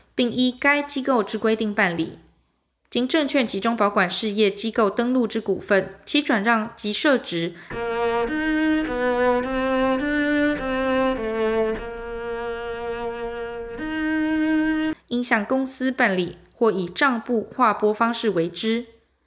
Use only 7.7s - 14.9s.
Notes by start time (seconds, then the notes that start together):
7.72 A#3
8.28 D#4
8.87 B3
9.43 C4
9.99 D4
10.58 C4
11.16 A3
11.78 A#3
13.78 D#4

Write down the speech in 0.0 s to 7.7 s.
并依该机构之规定办理。经证券集中保管事业机构登录之股份，其转让及设值